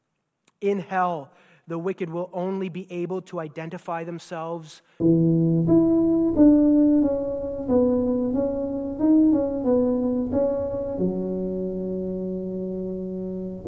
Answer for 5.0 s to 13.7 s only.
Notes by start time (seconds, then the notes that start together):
5.00 E3
5.67 E4
6.36 D4
7.01 C#4
7.68 B3
8.33 C#4
8.99 D#4
9.32 C#4
9.64 B3
10.32 C#4
10.98 F#3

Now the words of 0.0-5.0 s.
In hell, the wicked will only be able to identify themselves